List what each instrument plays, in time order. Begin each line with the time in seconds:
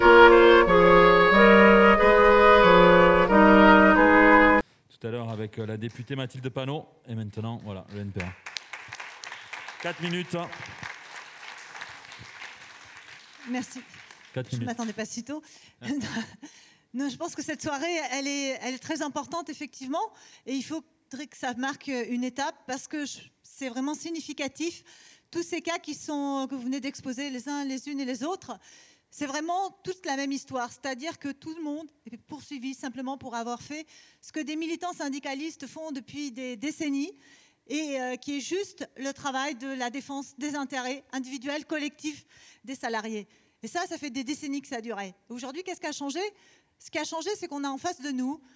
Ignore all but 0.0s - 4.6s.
0.00 bassoon A#3, clarinet F4, oboe A#4, flute C#5
0.30 oboe C5
0.66 bassoon F3, clarinet G#4, oboe C#5
1.30 bassoon G3, clarinet A#4, flute D#5
1.96 bassoon G#3, clarinet G#4, oboe B4
2.62 bassoon F3, flute C#5
3.28 bassoon G3, clarinet D#4, oboe A#4, flute D#5
3.95 bassoon G#3, oboe G#4, flute B4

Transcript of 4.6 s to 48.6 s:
tout à l'heure avec la députée Mathilde Panot. Et maintenant, voilà, le NPA. 4 minutes. Merci. Quatre Je ne m'attendais pas si tôt. non, je pense que cette soirée, elle est, elle est très importante, effectivement. Et il faudrait que ça marque une étape parce que c'est vraiment significatif. Tous ces cas qui sont, que vous venez d'exposer les uns les unes et les autres, c'est vraiment toute la même histoire. C'est-à-dire que tout le monde est poursuivi simplement pour avoir fait ce que des militants syndicalistes font depuis des décennies et euh, qui est juste le travail de la défense des intérêts individuels, collectifs des salariés. Et ça, ça fait des décennies que ça a duré. Aujourd'hui, qu'est-ce qui a changé? Ce qui a changé, c'est qu'on a en face de nous